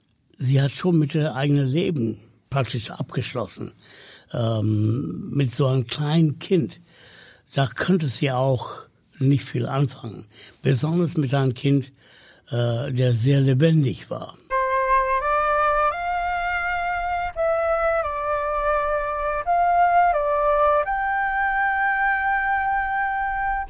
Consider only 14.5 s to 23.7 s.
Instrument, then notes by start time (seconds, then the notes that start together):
flute
14.50 C5
15.21 D5
15.91 F5
17.35 E5
18.03 D5
19.45 F5
20.13 D5
20.84 G5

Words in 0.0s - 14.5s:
sie hat schon mit ihrem eigenen Leben praktisch abgeschlossen. Ähm, mit so einem kleinen Kind, da könnte sie auch nicht viel anfangen. Besonders mit einem Kind, äh, der sehr lebendig war.